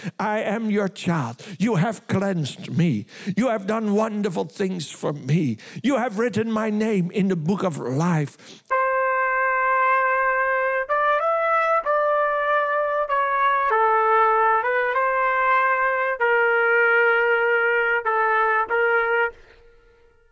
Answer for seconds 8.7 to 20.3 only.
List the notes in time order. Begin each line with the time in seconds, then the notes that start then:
8.70 C5
10.88 D5
11.20 E5
11.84 D5
13.08 C#5
13.70 A4
14.63 B4
14.94 C5
16.19 A#4
18.04 A4
18.69 A#4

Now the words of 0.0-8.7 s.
I am your child. You have cleansed me. You have done wonderful things for me. You have written my name in the book of life.